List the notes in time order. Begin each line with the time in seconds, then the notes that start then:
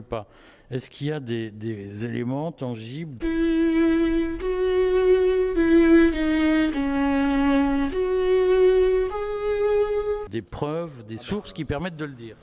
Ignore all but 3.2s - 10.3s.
3.22 E4
4.40 F#4
5.55 E4
6.13 D#4
6.73 C#4
7.92 F#4
9.10 G#4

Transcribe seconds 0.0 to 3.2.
pas, est-ce qu'il y a des, des, éléments tangibles,